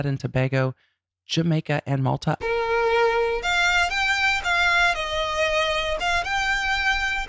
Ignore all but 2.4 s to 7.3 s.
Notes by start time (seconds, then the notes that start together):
2.41 A#4
3.42 F5
3.90 G5
4.44 F5
4.95 D#5
6.00 F5
6.24 G5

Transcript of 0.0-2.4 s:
and Tobago, Jamaica, and Malta.